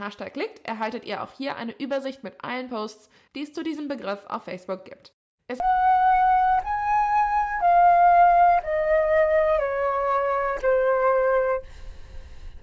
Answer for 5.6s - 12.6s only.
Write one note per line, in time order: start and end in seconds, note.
5.60 6.60 F#5
6.63 7.61 G#5
7.61 8.61 F5
8.62 9.59 D#5
9.59 10.59 C#5
10.61 11.61 C5